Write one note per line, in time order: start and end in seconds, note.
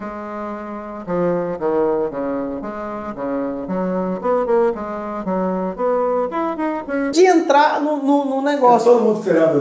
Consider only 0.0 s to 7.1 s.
0.00 1.05 G#3
1.06 1.59 F3
1.59 2.10 D#3
2.10 2.61 C#3
2.61 3.14 G#3
3.15 3.67 C#3
3.67 4.20 F#3
4.21 4.46 B3
4.46 4.72 A#3
4.75 5.24 G#3
5.24 5.75 F#3
5.75 6.28 B3
6.31 6.56 E4
6.56 6.83 D#4
6.87 7.13 C#4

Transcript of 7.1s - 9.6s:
de entrar no, no, no negócio. É todo mundo ali.